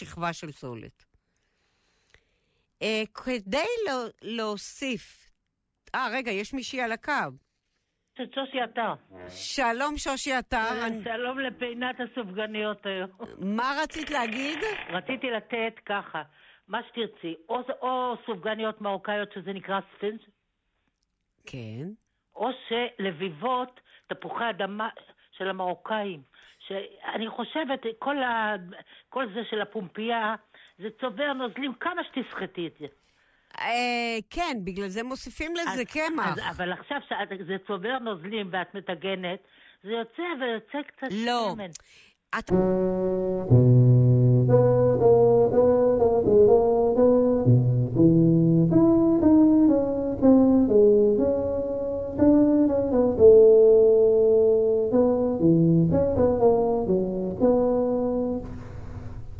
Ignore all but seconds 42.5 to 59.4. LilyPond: \new Staff \with { instrumentName = "tuba" } { \time 4/4 \tempo 4 = 121 fis2 b,2 | b4 ais4 b4 ais8 gis8 | ais4 b4 b,4 e4~ | e8 e'4 dis'4 cis'4 c'8~ |
c'8 gis4 cis'2 d'8~ | d'8 cis'8 b8 a2~ a8~ | a4 b4 e4 cis'8 b8 | ais4 fis4 b2 | }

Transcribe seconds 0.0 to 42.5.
שכבה של סולת. כדי להוסיף אה, רגע, יש מישהי על הקו. שושי עטר. שלום שושי עטר. שלום לפינת הסופגניות היום. מה רצית להגיד? רציתי לתת ככה, מה שתרצי, או, או סופגניות מרוקאיות שזה נקרא ספינס. כן. או שלביבות, תפוחי אדמה של המרוקאים. שאני חושבת, כל, ה, כל זה של הפומפייה, זה צובר נוזלים, כמה שתסחטי את זה. אה, כן, בגלל זה מוסיפים לזה קמח. אבל עכשיו שזה צובר נוזלים ואת מטגנת, זה יוצא ויוצא קצת לא. שמן. את